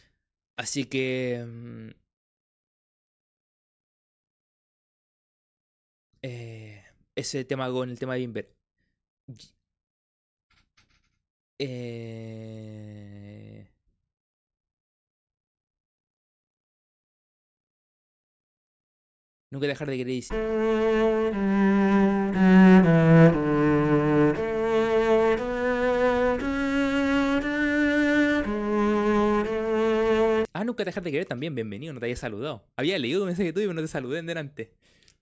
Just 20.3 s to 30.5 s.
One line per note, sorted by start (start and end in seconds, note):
20.30 21.32 A3
21.32 22.33 G3
22.34 22.84 F#3
22.84 23.33 E3
23.33 24.34 D3
24.36 25.38 A3
25.38 26.39 B3
26.40 27.41 C#4
27.41 28.43 D4
28.44 29.45 G#3
29.45 30.45 A3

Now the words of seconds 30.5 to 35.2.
Ah, nunca dejar de querer también. Bienvenido, no te había saludado. Había leído un mensaje tuyo, pero no te saludé en delante.